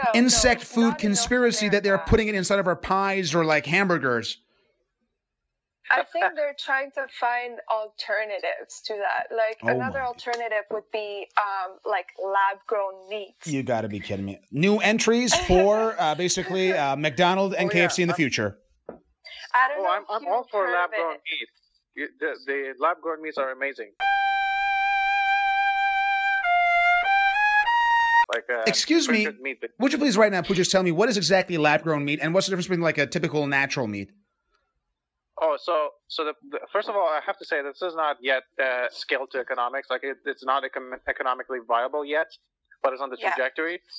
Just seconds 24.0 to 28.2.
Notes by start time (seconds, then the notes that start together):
24.00 G5
26.42 F5
27.04 G5
27.34 G#5
27.65 A#5